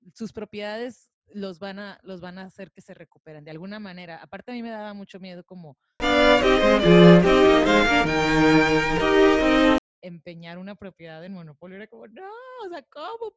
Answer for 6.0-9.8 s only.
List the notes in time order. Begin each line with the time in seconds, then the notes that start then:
6.00 B3 D4 D5 F5
6.41 C4 D#4 G4 D#5
6.59 G#3 C4 C5
6.79 F3 F4 G#4 D5
7.22 C4 D#4 G4 D#5
7.46 A#3
7.64 G#3 C5 F5
7.85 A#3 D4 A#4
8.04 D#3 D#4 G5
8.99 D#4 G4 D#5
9.38 C4 D#4
9.61 A4